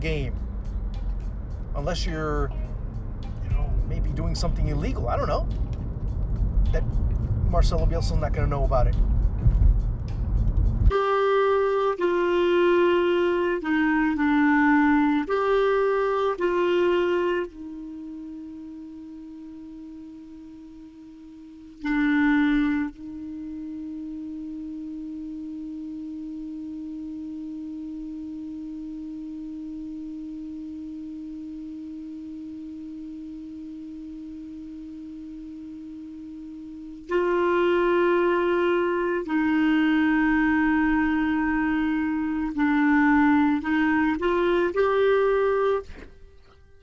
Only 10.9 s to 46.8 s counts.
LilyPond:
\new Staff \with { instrumentName = "clarinet" } { \time 4/4 \tempo 4 = 55 g'4 f'4. dis'8 d'4 | g'4 f'4 dis'2~ | dis'2 d'4 dis'4~ | dis'1~ |
dis'1~ | dis'1 | f'2 dis'2~ | dis'4 d'4 dis'8 f'8 g'4 | }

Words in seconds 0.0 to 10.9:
game, unless you're, you know, maybe doing something illegal. I don't know. That Marcelo Bielsa's not going to know about it.